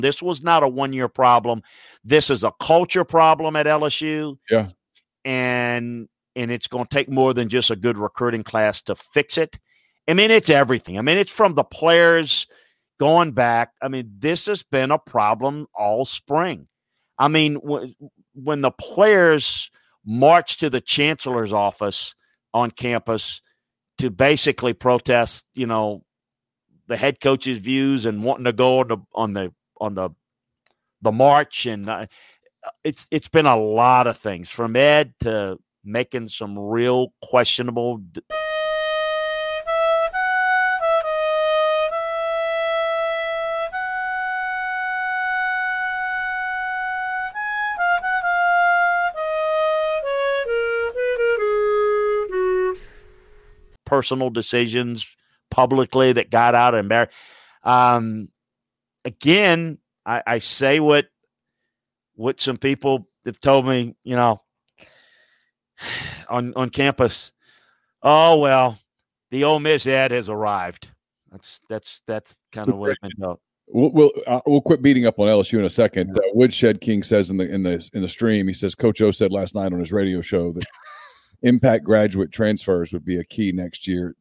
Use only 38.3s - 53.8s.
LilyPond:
\new Staff \with { instrumentName = "clarinet" } { \time 4/4 \tempo 4 = 133 dis''2. e''4 | fis''4. e''8 dis''2 | e''1 | fis''1~ |
fis''1 | gis''4 f''8 fis''8 f''2 | dis''2 cis''4 ais'4 | b'8 ais'8 gis'2 fis'4 | }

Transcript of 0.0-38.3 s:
This was not a one year problem. This is a culture problem at LSU. Yeah, and and it's going to take more than just a good recruiting class to fix it. I mean, it's everything. I mean, it's from the players going back. I mean, this has been a problem all spring. I mean, w- when the players march to the chancellor's office on campus to basically protest, you know, the head coach's views and wanting to go on the on the on the the march and uh, it's it's been a lot of things from Ed to making some real questionable d-